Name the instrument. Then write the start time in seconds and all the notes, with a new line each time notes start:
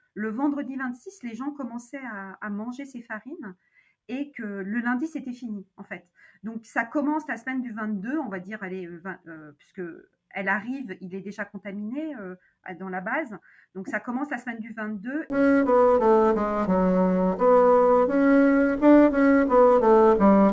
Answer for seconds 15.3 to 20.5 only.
bassoon
15.30 C#4
15.65 B3
15.98 A3
16.34 G#3
16.67 F#3
17.37 B3
18.07 C#4
18.80 D4
19.11 C#4
19.49 B3
19.80 A3
20.19 G3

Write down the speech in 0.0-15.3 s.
le vendredi 26. Les gens commençaient à, à manger ces farines et que le lundi c'était fini en fait. Donc ça commence la semaine du 22, on va dire, allez, 20, euh, puisque elle arrive, il est déjà contaminé euh, dans la base. Donc ça commence la semaine du 22